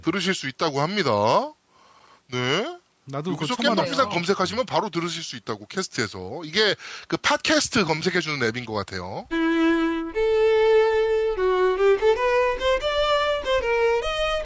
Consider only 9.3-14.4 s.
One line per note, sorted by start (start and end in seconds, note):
9.31 10.13 E4
10.13 11.37 A4
11.37 11.77 F#4
11.77 11.98 G4
12.00 12.16 A4
12.16 12.57 B4
12.59 12.80 C5
12.80 13.42 D5
13.44 13.61 C5
13.61 14.01 A#4
14.01 14.43 D#5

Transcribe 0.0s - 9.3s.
들으실 수 있다고 합니다. 네. 나도 그거 처음 알았어. 검색하시면 바로 들으실 수 있다고, 캐스트에서. 이게 그 팟캐스트 검색해주는 앱인 것 같아요.